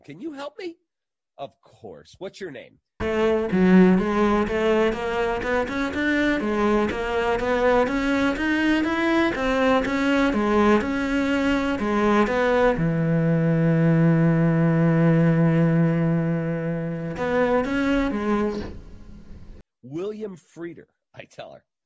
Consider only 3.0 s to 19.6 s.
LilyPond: \new Staff \with { instrumentName = "cello" } { \time 4/4 \tempo 4 = 123 a4 fis4 gis4 a4 | ais4 b8 cis'8 d'4 gis4 | ais4 b4 cis'4 dis'4 | e'4 c'4 cis'4 gis4 |
cis'2 gis4 b4 | e1~ | e1~ | e4 b4 cis'4 gis4 | }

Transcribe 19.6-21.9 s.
William Frieder, I tell her.